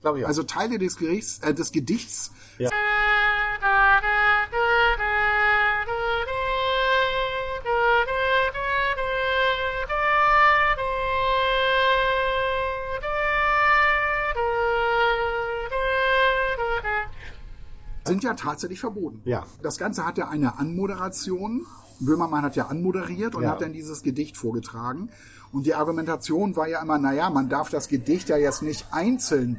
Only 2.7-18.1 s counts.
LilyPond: \new Staff \with { instrumentName = "oboe" } { \time 4/4 \tempo 4 = 134 gis'2 g'4 gis'4 | ais'4 gis'2 ais'4 | c''2. ais'4 | c''4 cis''4 c''2 |
d''2 c''2~ | c''2. d''4~ | d''2 ais'2~ | ais'4 c''2 ais'8 gis'8 | }